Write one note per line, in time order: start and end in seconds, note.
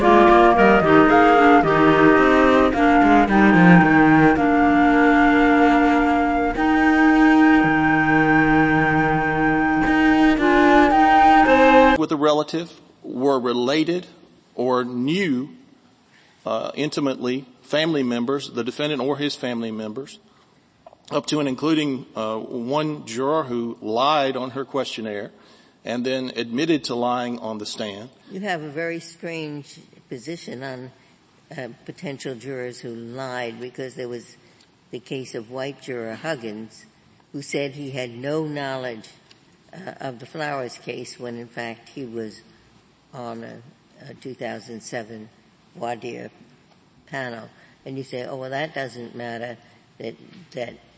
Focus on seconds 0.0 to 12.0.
0.00 0.27 G#3
0.00 0.82 A#3
0.00 0.55 F4
0.00 0.55 D5
0.29 0.56 A#3
0.55 0.82 G3
0.55 0.82 A#4
0.55 1.10 D#5
0.82 1.09 D#3
0.82 1.36 D#4
0.82 1.06 G4
1.06 1.62 A#3
1.06 1.61 G#4
1.06 1.62 F5
1.36 1.63 D4
1.62 2.17 D#3
1.62 2.73 D#4
1.62 2.71 G4
1.62 2.71 D#5
2.17 2.72 C4
2.71 3.01 A#3
2.71 3.28 D4
2.71 11.44 A#4
2.71 3.27 F5
3.02 3.28 G#3
3.28 3.54 G3
3.28 4.35 D#4
3.28 4.36 G5
3.54 3.81 F3
3.82 4.36 D#3
4.35 6.54 A#3
4.35 6.53 D4
4.35 6.54 F5
6.55 7.63 D#4
6.55 10.38 D#4
6.55 10.37 G5
7.63 9.81 D#3
9.86 10.37 D#4
10.37 10.91 D4
10.37 10.90 F4
10.37 10.91 G#5
10.90 11.96 D#4
10.90 11.45 D#4
10.90 11.42 G5
11.42 11.96 C4
11.42 11.96 C5
11.42 11.96 G#5